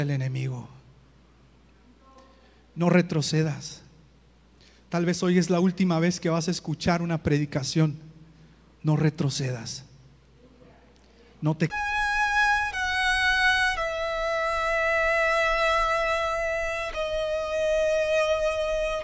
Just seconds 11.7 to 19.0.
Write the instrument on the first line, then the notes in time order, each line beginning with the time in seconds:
violin
11.70 G#5
12.72 F#5
13.76 E5
16.93 D#5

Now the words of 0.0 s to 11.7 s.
el enemigo. No retrocedas. Tal vez hoy es la última vez que vas a escuchar una predicación. No retrocedas. No te